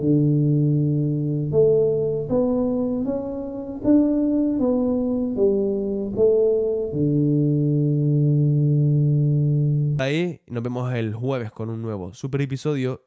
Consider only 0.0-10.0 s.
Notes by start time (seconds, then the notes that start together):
0.00 D3
1.51 A3
2.29 B3
3.04 C#4
3.84 D4
4.59 B3
5.36 G3
6.16 A3
6.92 D3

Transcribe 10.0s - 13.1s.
ahí. Nos vemos el jueves con un nuevo super episodio